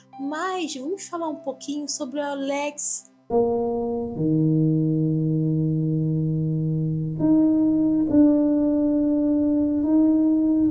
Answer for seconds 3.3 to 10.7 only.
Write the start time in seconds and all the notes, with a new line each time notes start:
3.30 A#3
4.15 D#3
7.19 D#4
8.09 D4
9.83 D#4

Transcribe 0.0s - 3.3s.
Mas vamos falar um pouquinho sobre o Alex